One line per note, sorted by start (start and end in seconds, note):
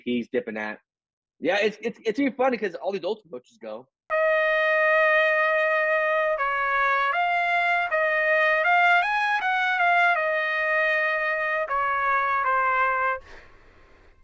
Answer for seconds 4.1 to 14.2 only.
4.10 6.38 D#5
6.38 7.12 C#5
7.12 7.88 F5
7.90 8.64 D#5
8.64 9.02 F5
9.02 9.40 G#5
9.41 9.79 F#5
9.79 10.15 F5
10.15 11.67 D#5
11.68 12.44 C#5
12.44 13.20 C5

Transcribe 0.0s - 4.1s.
he, he's dipping at. Yeah, it's it's it's really funny because all these old coaches go,